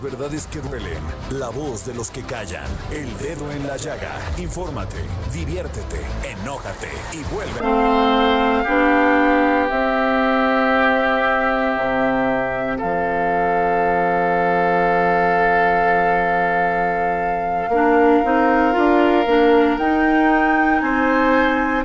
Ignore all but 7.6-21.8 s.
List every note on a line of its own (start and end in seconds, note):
7.60 8.64 A3
7.60 8.66 C4
7.60 8.63 C5
7.60 9.67 F5
8.63 9.70 B3
8.63 9.69 D4
8.63 12.77 G4
9.68 17.70 C4
9.68 11.76 C4
9.68 12.79 E5
11.76 12.79 C3
12.78 17.68 F3
12.78 17.69 A4
12.78 19.77 F5
17.68 18.20 A#3
17.68 18.23 D4
17.68 20.81 A#4
18.23 18.76 C4
18.23 18.72 D#4
18.72 19.26 D4
18.72 19.23 F4
19.26 19.77 A#3
19.26 19.79 D4
19.77 20.81 D#4
19.77 21.84 D#4
19.77 20.79 G5
20.79 21.84 C4
20.79 21.84 C5
20.79 21.82 G#5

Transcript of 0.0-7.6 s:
verdades que duelen. La voz de los que callan. El dedo en la llaga. Infórmate, diviértete, enójate y vuelve